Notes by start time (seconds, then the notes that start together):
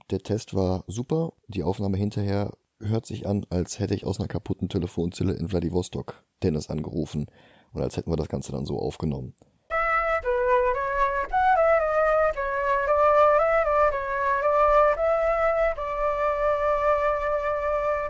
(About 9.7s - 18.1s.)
9.70 E5
10.23 B4
10.74 C#5
11.30 F#5
11.56 E5
11.79 D#5
12.35 C#5
12.87 D5
13.38 E5
13.64 D5
13.91 C#5
14.42 D5
14.96 E5
15.76 D5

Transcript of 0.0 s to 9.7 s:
Der Test war super, die Aufnahme hinterher hört sich an, als hätte ich aus einer kaputten Telefonzelle in Vladivostok Dennis angerufen und als hätten wir das Ganze dann so aufgenommen.